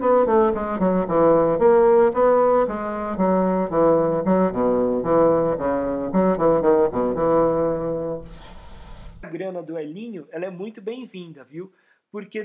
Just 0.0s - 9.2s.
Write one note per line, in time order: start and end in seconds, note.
0.00 0.25 B3
0.25 0.52 A3
0.54 0.78 G#3
0.78 1.05 F#3
1.07 1.58 E3
1.58 2.11 A#3
2.13 2.66 B3
2.67 3.17 G#3
3.17 3.70 F#3
3.70 4.23 E3
4.25 4.51 F#3
4.52 5.03 B2
5.03 5.56 E3
5.58 6.11 C#3
6.12 6.37 F#3
6.37 6.61 E3
6.61 6.88 D#3
6.91 7.14 B2
7.14 8.21 E3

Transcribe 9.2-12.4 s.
grana do Elinho, ela é muito bem-vinda, viu? Porque